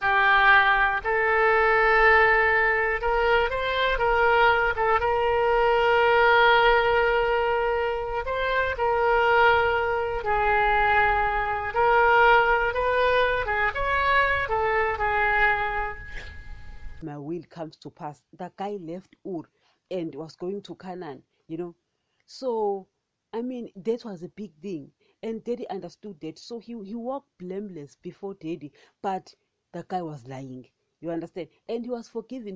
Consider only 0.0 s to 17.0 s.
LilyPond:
\new Staff \with { instrumentName = "oboe" } { \time 4/4 \tempo 4 = 120 g'2 a'2~ | a'2 ais'4 c''4 | ais'4. a'8 ais'2~ | ais'1~ |
ais'8 c''4 ais'2~ ais'8~ | ais'8 gis'2. ais'8~ | ais'4. b'4. gis'8 cis''8~ | cis''4 a'4 gis'2 | }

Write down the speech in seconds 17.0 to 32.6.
my will comes to pass. That guy left Ur and was going to Canaan, you know. So, I mean, that was a big thing. And daddy understood that. So he, he walked blameless before daddy, but the guy was lying. You understand? And he was forgiven